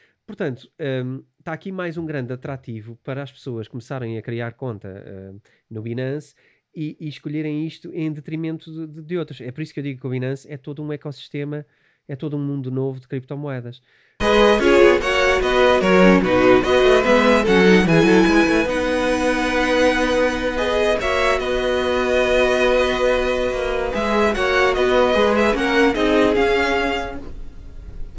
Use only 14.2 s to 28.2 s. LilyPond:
<<
  \new Staff \with { instrumentName = "violin" } { \time 4/4 \tempo 4 = 148 dis''4 cis''4 fis''4 dis''4 | cis''4 b'4 dis''4 e''4 | fis''4 gis''2 fis''4~ | fis''2.~ fis''8. dis''16~ |
dis''8. e''4 dis''2~ dis''16~ | dis''1 | e''4 fis''4 dis''4. e''8 | fis''4 dis''4 f''2 | }
  \new Staff \with { instrumentName = "violin" } { \time 4/4 b'4 gis'4 cis''4 b'4 | ais'4 fis'4 b'2 | a'4 gis'8 a'8 b'2~ | b'1~ |
b'8. cis''4 b'2~ b'16~ | b'1~ | b'4 cis''4 b'2 | ais'4 gis'2. | }
  \new Staff \with { instrumentName = "viola" } { \time 4/4 gis'4 f'4 fis'2~ | fis'8 cis'8 dis'4 fis'4 b4 | cis'8 dis'8 e'2 dis'4~ | dis'2.~ dis'8. gis'16~ |
gis'8. fis'2.~ fis'16~ | fis'1 | gis'4 fis'2 gis'4 | cis'4 dis'4 cis'2 | }
  \new Staff \with { instrumentName = "cello" } { \time 4/4 gis4 cis'8 b8 ais4 b4 | fis4 b,4 b8 a8 gis4 | fis4 e8 fis8 gis8 a8 b4~ | b1~ |
b8. ais4 b2~ b16~ | b2. ais4 | gis4 ais4 b4 gis4 | ais4 c'4 cis'2 | }
>>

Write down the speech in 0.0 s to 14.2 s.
Portanto, hum, está aqui mais um grande atrativo para as pessoas começarem a criar conta hum, no Binance e, e escolherem isto em detrimento de, de- outros. É por isso que eu digo que o Binance é todo um ecossistema, é todo um mundo novo de criptomoedas.